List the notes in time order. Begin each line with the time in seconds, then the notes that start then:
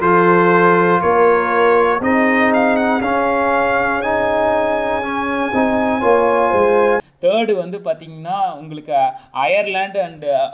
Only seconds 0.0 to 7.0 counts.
0.00 F3 F4 A4 C5
1.01 A#3 A#4 C#5
2.00 C4 D#4 G#4 D#5
2.53 F5
2.76 F#5
3.00 C#4 F5
4.01 D#4 G#5
5.02 C#4
5.53 C4 D#4
5.99 A#3 F4 C#5
6.49 G#3 C5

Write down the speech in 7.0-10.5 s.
தேர்டு வந்து பார்த்தீங்கன்னா உங்களுக்கு அயர்லாண்டு அண்டு